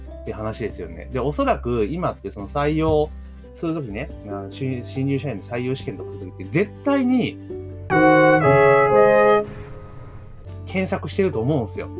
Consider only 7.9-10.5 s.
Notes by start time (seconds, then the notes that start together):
7.90 D#3 F#4 C5 F#5
8.40 C#3 G#4 C#5 E5
8.89 G#3 C5 D#5